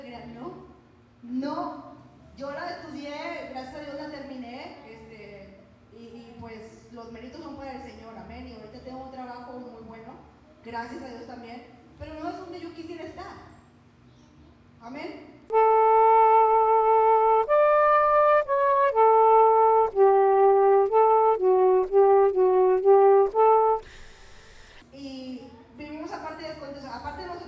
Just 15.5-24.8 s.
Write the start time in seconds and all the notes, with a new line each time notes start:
15.50 A4
17.46 D5
18.45 C#5
18.91 A4
19.92 G4
20.88 A4
21.36 F#4
21.88 G4
22.31 F#4
22.80 G4
23.32 A4